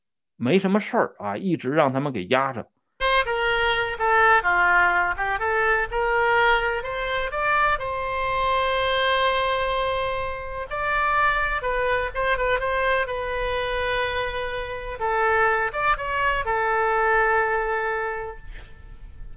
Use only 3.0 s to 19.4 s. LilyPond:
\new Staff \with { instrumentName = "oboe" } { \time 4/4 \tempo 4 = 125 c''8 ais'4. a'4 f'4~ | f'8 g'8 a'4 ais'2 | c''4 d''4 c''2~ | c''1 |
d''2 b'4 c''8 b'8 | c''4 b'2.~ | b'4 a'4. d''8 cis''4 | a'1 | }